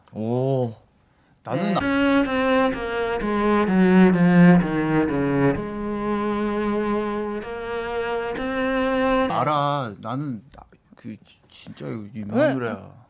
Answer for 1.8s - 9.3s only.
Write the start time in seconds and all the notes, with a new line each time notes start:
1.80 C#4
2.25 C4
2.73 A#3
3.21 G#3
3.67 F#3
4.14 F3
4.61 D#3
5.09 C#3
5.55 G#3
7.42 A#3
8.37 C4